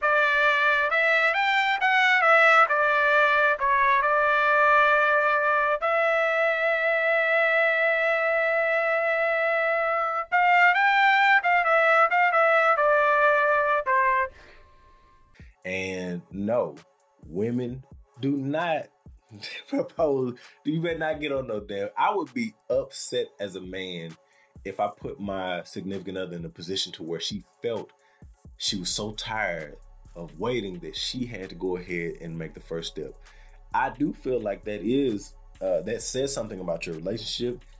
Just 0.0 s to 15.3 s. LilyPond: \new Staff \with { instrumentName = "trumpet" } { \time 4/4 \tempo 4 = 134 d''2 e''4 g''4 | fis''4 e''4 d''2 | cis''4 d''2.~ | d''4 e''2.~ |
e''1~ | e''2. f''4 | g''4. f''8 e''4 f''8 e''8~ | e''8 d''2~ d''8 c''4 | }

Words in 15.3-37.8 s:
And no, women do not propose, you better not get on no damn. I would be upset as a man if I put my significant other in a position to where she felt she was so tired of waiting that she had to go ahead and make the first step. I do feel like that is uh, that says something about your relationship.